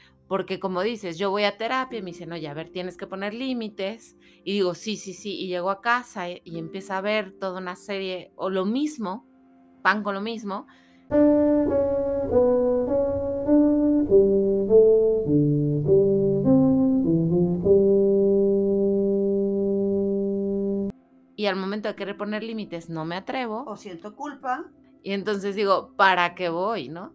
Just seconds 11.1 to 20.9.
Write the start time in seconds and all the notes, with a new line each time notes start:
11.11 D4
11.68 C#4
12.31 B3
12.87 C#4
13.46 D4
14.09 G3
14.68 A3
15.25 D3
15.86 G3
16.44 C4
17.04 E3
17.30 F3
17.63 G3